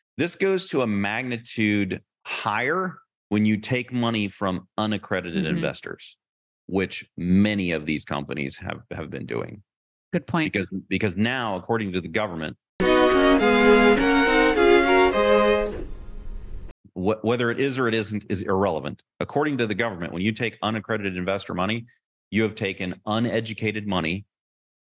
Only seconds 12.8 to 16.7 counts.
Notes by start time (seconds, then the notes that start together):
12.80 B3 D#4 F#4 D#5
13.11 A#3 C#4
13.39 G#3 B3 G#4 F5
13.95 A#3 C#4 A#4 F#5
14.25 C4 D#4
14.54 C#4 F4 G#4 F5
14.84 F#4 A#4
15.11 G#3 G#4 C5 D#5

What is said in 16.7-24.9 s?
wh- whether it is or it isn't is irrelevant. According to the government, when you take unaccredited investor money, you have taken uneducated money,